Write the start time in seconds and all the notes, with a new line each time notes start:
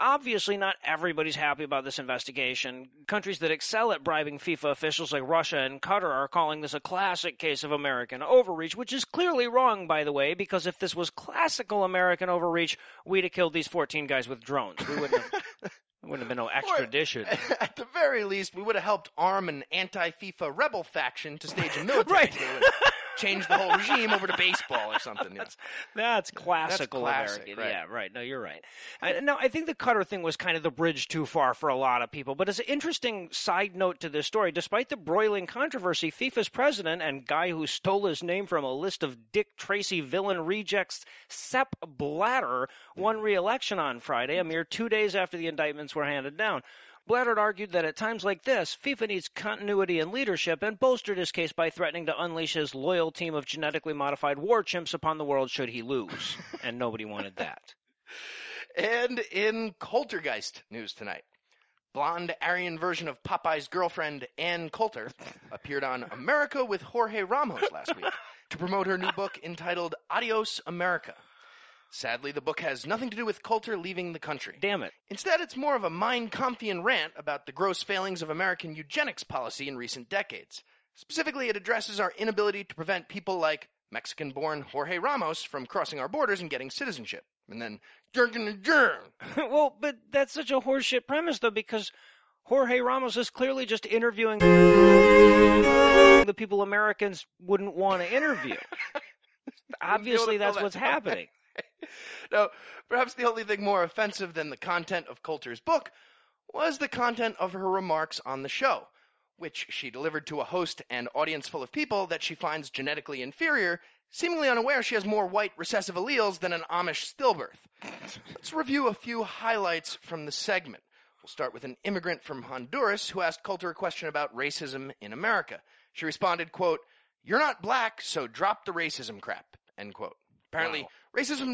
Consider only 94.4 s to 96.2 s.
94.40 F3 F4 G#4 C5
94.72 G3
95.02 G#3 D#4
95.62 A#3 C#4 C#5
95.92 G4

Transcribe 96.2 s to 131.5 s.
the people Americans wouldn't want to interview. Obviously, that's what's happening. Now, perhaps the only thing more offensive than the content of Coulter's book was the content of her remarks on the show, which she delivered to a host and audience full of people that she finds genetically inferior, seemingly unaware she has more white recessive alleles than an Amish stillbirth. Let's review a few highlights from the segment. We'll start with an immigrant from Honduras who asked Coulter a question about racism in America. She responded, quote, You're not black, so drop the racism crap, end quote. Apparently, Wow. Racism